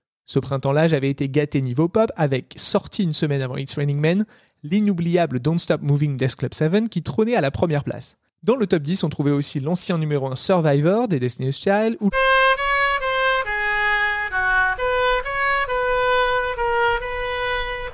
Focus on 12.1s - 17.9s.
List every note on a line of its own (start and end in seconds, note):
12.12 12.56 C5
12.56 13.00 C#5
13.00 13.44 C5
13.44 14.31 G#4
14.31 14.75 F#4
14.78 15.22 B4
15.24 15.67 C#5
15.67 16.56 B4
16.56 17.00 A#4
17.00 17.90 B4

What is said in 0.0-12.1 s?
Ce printemps-là, j'avais été gâté niveau pop avec, sorti une semaine avant It's Raining Men, l'inoubliable Don't Stop Moving Death Club 7 qui trônait à la première place. Dans le top 10, on trouvait aussi l'ancien numéro 1 Survivor des Destiny's Child ou